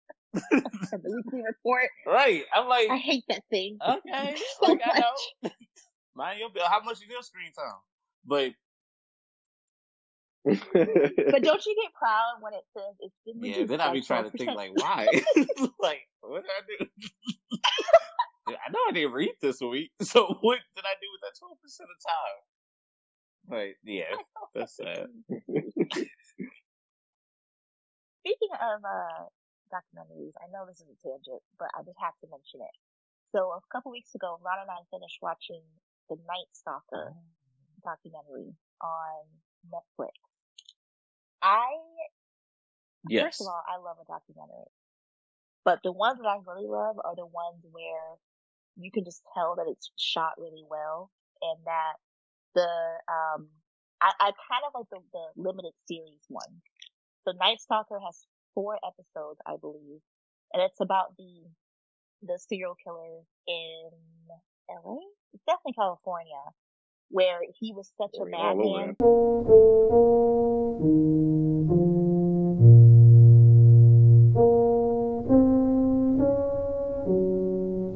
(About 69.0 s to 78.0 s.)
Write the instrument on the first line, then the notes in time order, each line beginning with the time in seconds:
tuba
69.00 A#3
69.47 A3
69.90 A#3
70.79 D#3
71.69 F3
72.59 A#2
74.35 A#3
75.28 C4
76.18 C#4
77.06 F#3